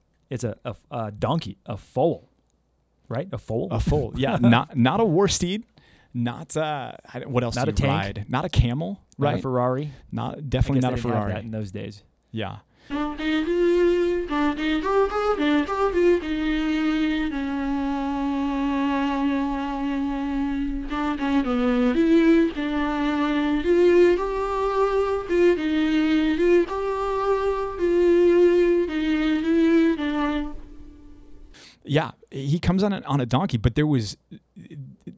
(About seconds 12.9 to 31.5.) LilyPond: \new Staff \with { instrumentName = "viola" } { \time 4/4 \tempo 4 = 109 d'8 dis'8 f'4. d'8 dis'8 g'8 | gis'8 d'8 g'8 f'8 dis'2 | cis'1~ | cis'2~ cis'8 d'8 cis'8 b8~ |
b8 e'4 d'2 f'8~ | f'8 g'2 f'8 dis'4~ | dis'8 f'8 g'2 f'4~ | f'4 dis'4 e'4 d'4 | }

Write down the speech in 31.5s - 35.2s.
Yeah. He comes on a, on a donkey, but there was